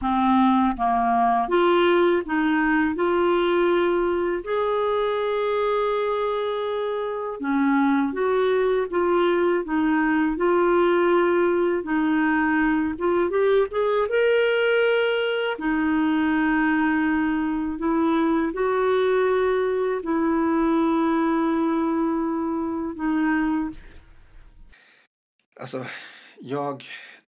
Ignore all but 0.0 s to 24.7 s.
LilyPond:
\new Staff \with { instrumentName = "clarinet" } { \time 4/4 \tempo 4 = 81 c'4 ais4 f'4 dis'4 | f'2 gis'2~ | gis'2 cis'4 fis'4 | f'4 dis'4 f'2 |
dis'4. f'8 g'8 gis'8 ais'4~ | ais'4 dis'2. | e'4 fis'2 e'4~ | e'2. dis'4 | }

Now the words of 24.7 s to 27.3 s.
alltså, jag,